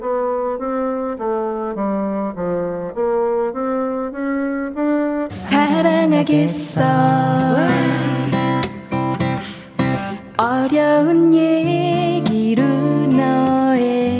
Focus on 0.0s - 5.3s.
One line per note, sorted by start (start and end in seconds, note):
0.00 0.58 B3
0.58 1.17 C4
1.18 1.75 A3
1.75 2.34 G3
2.35 2.94 F3
2.94 3.53 A#3
3.53 4.11 C4
4.12 4.71 C#4
4.75 5.29 D4